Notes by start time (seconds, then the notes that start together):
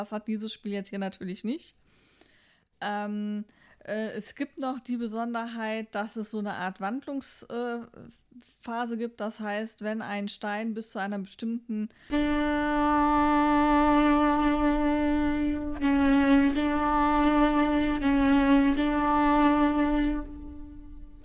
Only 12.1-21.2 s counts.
12.10 D4
15.80 C#4
16.55 D4
18.01 C#4
18.76 D4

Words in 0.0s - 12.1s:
Das hat dieses Spiel jetzt hier natürlich nicht. Ähm, äh, es gibt noch die Besonderheit, dass es so eine Art Wandlungsphase äh, gibt. Das heißt, wenn ein Stein bis zu einer bestimmten